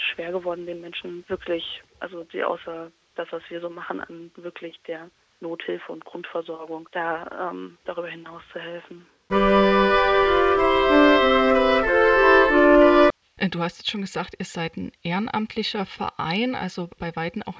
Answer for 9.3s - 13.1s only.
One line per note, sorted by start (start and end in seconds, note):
9.30 9.92 G3
9.30 11.86 G4
9.30 10.58 B4
9.30 10.59 D5
9.94 10.25 G4
10.25 10.55 F4
10.55 10.87 E4
10.55 11.53 C5
10.55 11.87 E5
10.89 11.20 D4
11.20 11.84 C4
11.53 11.82 B4
11.82 12.17 F4
11.82 12.77 A4
11.82 12.15 A4
11.82 12.51 C5
12.15 12.49 E4
12.15 12.46 G4
12.49 13.10 D4
12.49 13.10 F4
12.49 13.10 D5
12.80 13.10 B4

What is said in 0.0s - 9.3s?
schwer geworden, den Menschen wirklich, also die außer das, was wir so machen, an wirklich der Nothilfe und Grundversorgung, da ähm, darüber hinaus zu helfen.